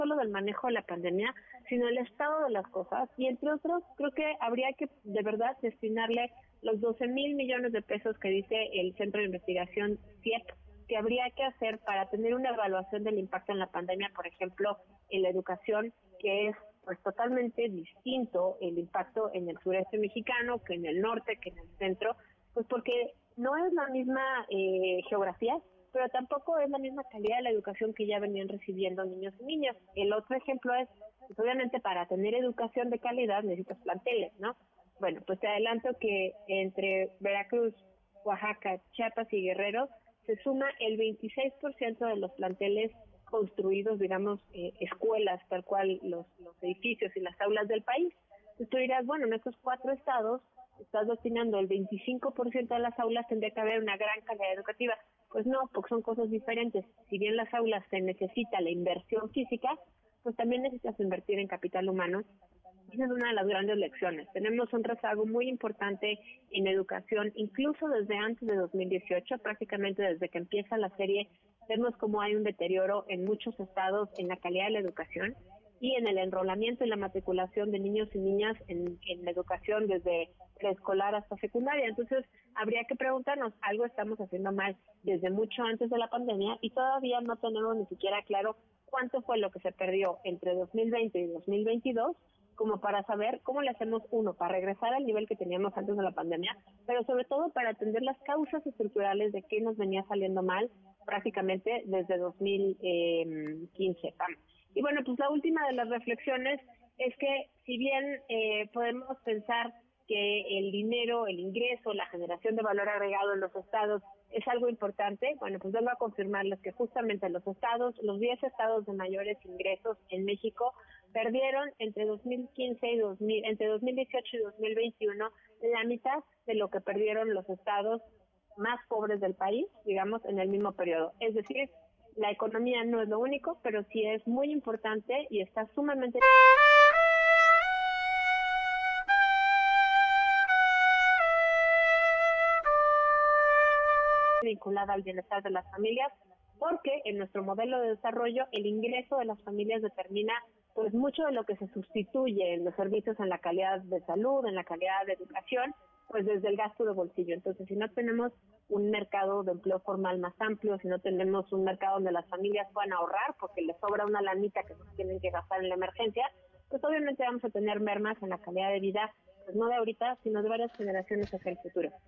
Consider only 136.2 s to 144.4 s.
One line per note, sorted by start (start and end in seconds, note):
136.20 136.55 C5
136.55 136.91 D5
136.92 137.60 E5
137.60 139.03 F#5
139.07 140.48 G5
140.48 141.19 F#5
141.19 142.62 E5
142.64 144.42 D5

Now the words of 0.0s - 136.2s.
solo del manejo de la pandemia, sino el estado de las cosas. Y entre otros, creo que habría que de verdad destinarle los 12 mil millones de pesos que dice el Centro de Investigación CIEP que habría que hacer para tener una evaluación del impacto en la pandemia, por ejemplo, en la educación, que es pues totalmente distinto el impacto en el sureste mexicano que en el norte, que en el centro, pues porque no es la misma eh, geografía, pero tampoco es la misma calidad de la educación que ya venían recibiendo niños y niñas. El otro ejemplo es Pues obviamente para tener educación de calidad necesitas planteles, ¿no? Bueno, pues te adelanto que entre Veracruz, Oaxaca, Chiapas y Guerrero se suma el 26% de los planteles construidos, digamos, eh, escuelas, tal cual los, los edificios y las aulas del país. Entonces tú dirás, bueno, en estos cuatro estados estás destinando el 25% de las aulas, tendría que haber una gran calidad educativa. Pues no, porque son cosas diferentes. Si bien las aulas se necesita la inversión física, pues también necesitas invertir en capital humano. Esa es una de las grandes lecciones. Tenemos un rezago muy importante en educación, incluso desde antes de 2018, prácticamente desde que empieza la serie, vemos cómo hay un deterioro en muchos estados en la calidad de la educación y en el enrolamiento y la matriculación de niños y niñas en, en la educación desde preescolar hasta secundaria. Entonces, habría que preguntarnos, algo estamos haciendo mal desde mucho antes de la pandemia y todavía no tenemos ni siquiera claro cuánto fue lo que se perdió entre 2020 y 2022 como para saber cómo le hacemos uno para regresar al nivel que teníamos antes de la pandemia, pero sobre todo para atender las causas estructurales de qué nos venía saliendo mal prácticamente desde 2015. Y bueno, pues la última de las reflexiones es que si bien eh, podemos pensar que el dinero, el ingreso, la generación de valor agregado en los estados es algo importante, bueno, pues vengo a confirmarles que justamente los estados, los 10 estados de mayores ingresos en México perdieron entre 2015 y 2000, entre 2018 y 2021 la mitad de lo que perdieron los estados más pobres del país, digamos, en el mismo periodo. Es decir, la economía no es lo único, pero sí es muy importante y está sumamente